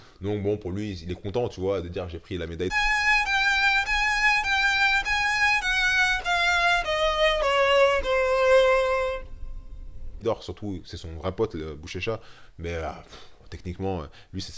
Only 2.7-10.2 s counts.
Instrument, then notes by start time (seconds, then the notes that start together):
violin
2.70 G#5
3.25 G5
3.86 G#5
4.43 G5
5.05 G#5
5.61 F#5
6.24 F5
6.84 D#5
7.41 C#5
8.03 C5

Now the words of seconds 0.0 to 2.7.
Donc bon, pour lui, il est content, tu vois, de dire j'ai pris la médaille